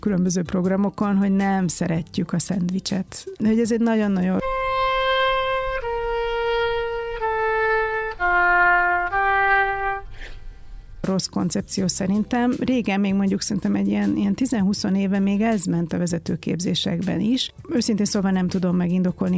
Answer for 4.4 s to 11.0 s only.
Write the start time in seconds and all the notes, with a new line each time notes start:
4.40 C5
5.82 A#4
7.20 A4
8.19 F4
9.10 G4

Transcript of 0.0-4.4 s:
különböző programokon, hogy nem szeretjük a szendvicset. Hogy ez egy nagyon-nagyon